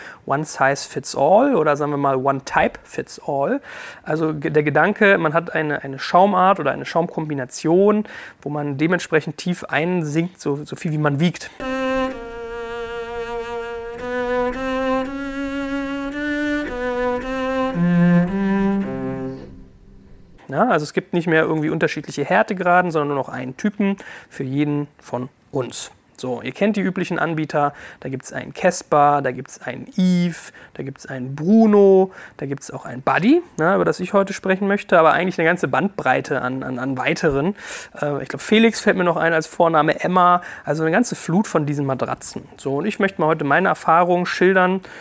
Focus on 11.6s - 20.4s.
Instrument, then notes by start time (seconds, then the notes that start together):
cello
11.60 C4
12.11 A#3
14.00 B3
14.54 C4
15.05 C#4
16.12 D4
16.68 B3
17.22 C4
17.74 F3
18.28 G3
18.83 C3